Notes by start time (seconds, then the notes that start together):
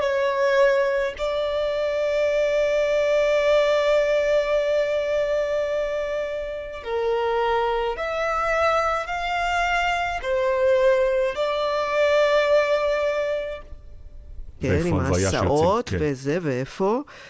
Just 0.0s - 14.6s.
0.00 C#5
1.17 D5
6.83 A#4
7.97 E5
9.06 F5
10.22 C5
11.35 D5